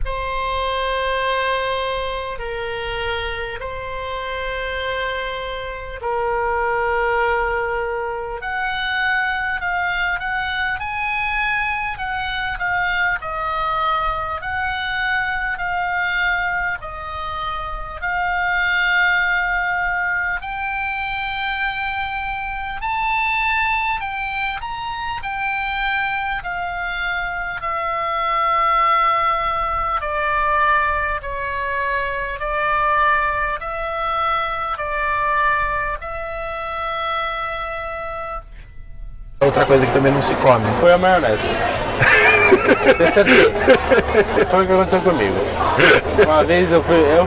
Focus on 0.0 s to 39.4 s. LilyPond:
\new Staff \with { instrumentName = "oboe" } { \time 4/4 \tempo 4 = 50 c''2 ais'4 c''4~ | c''4 ais'2 fis''4 | f''8 fis''8 gis''4 fis''8 f''8 dis''4 | fis''4 f''4 dis''4 f''4~ |
f''4 g''2 a''4 | g''8 ais''8 g''4 f''4 e''4~ | e''4 d''4 cis''4 d''4 | e''4 d''4 e''2 | }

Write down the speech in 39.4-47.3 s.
outra coisa que também não se come. Foi a maionese. Tenho certeza. Foi o que aconteceu comigo. Uma vez eu fui. Eu